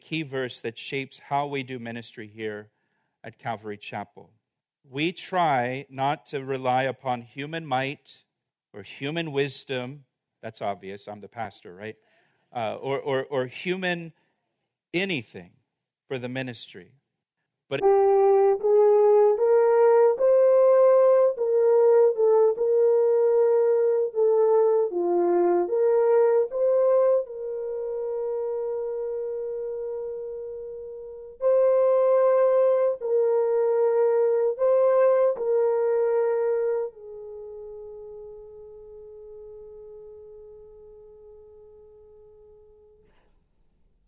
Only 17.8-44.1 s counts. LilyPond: \new Staff \with { instrumentName = "horn" } { \time 4/4 \tempo 4 = 76 g'4 gis'4 ais'4 c''4~ | c''8 ais'4 a'8 ais'2 | a'4 f'4 ais'4 c''4 | ais'1~ |
ais'4~ ais'16 c''2 ais'8.~ | ais'4~ ais'16 c''4 ais'4.~ ais'16~ | ais'16 gis'2.~ gis'8.~ | gis'1 | }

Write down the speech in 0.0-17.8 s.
key verse that shapes how we do ministry here at Calvary Chapel. We try not to rely upon human might or human wisdom. That's obvious. I'm the pastor, right? Uh, or, or, or human anything for the ministry. But